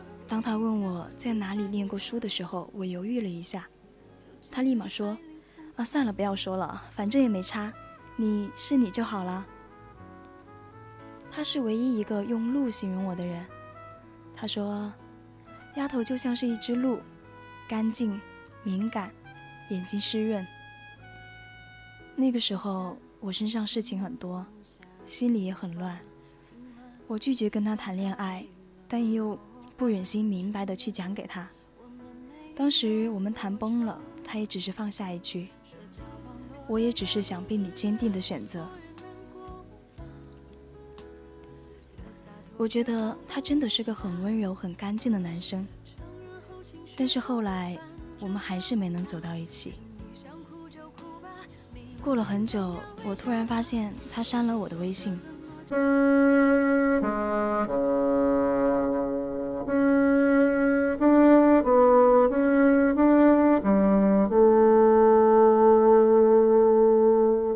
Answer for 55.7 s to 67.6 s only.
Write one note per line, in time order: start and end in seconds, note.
55.71 57.01 C#4
57.01 57.66 G#3
57.66 59.64 C#3
59.66 60.97 C#4
60.99 61.63 D4
61.63 62.29 B3
62.29 62.95 C#4
62.95 63.61 D4
63.63 64.28 G3
64.28 67.55 A3